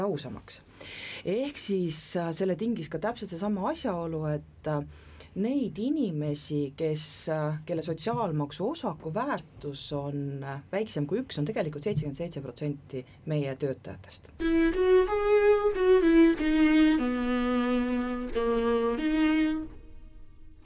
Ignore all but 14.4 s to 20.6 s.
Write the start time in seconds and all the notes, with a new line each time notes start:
14.40 E4
14.73 F#4
15.07 G#4
15.75 F#4
16.02 E4
16.39 D#4
16.98 B3
18.35 A#3
18.98 D#4